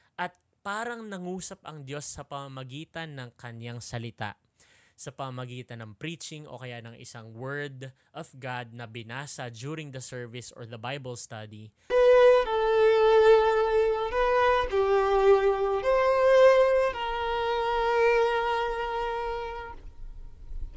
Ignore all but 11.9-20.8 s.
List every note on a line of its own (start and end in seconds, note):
11.90 12.45 B4
12.45 14.11 A4
14.11 14.67 B4
14.70 15.82 G4
15.82 16.93 C5
16.93 19.73 A#4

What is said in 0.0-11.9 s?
at parang nangusap ang Diyos sa pamamagitan ng kanyang salita sa pamagitan ng preaching o kaya ng isang word of God na binasa during the service or the Bible study,